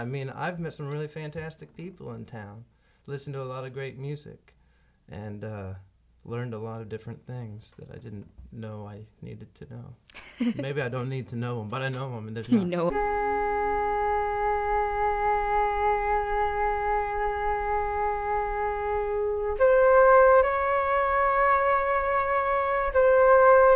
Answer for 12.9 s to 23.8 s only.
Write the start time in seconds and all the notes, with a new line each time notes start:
12.90 G#4
19.59 C5
20.42 C#5
22.93 C5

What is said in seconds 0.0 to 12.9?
I mean, I've met some really fantastic people in town, listened to a lot of great music, and uh, learned a lot of different things that I didn't know I needed to know. Maybe I don't need to know them, but I know them, and there's You know